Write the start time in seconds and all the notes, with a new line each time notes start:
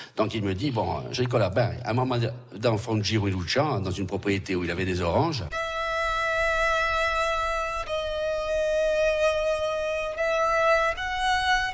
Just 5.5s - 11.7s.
5.52 E5
7.86 D#5
10.16 E5
10.97 F#5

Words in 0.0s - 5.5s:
Donc il me dit bon, Nicolas, ben à un moment dans Giro Lucha, dans une propriété où il avait des oranges.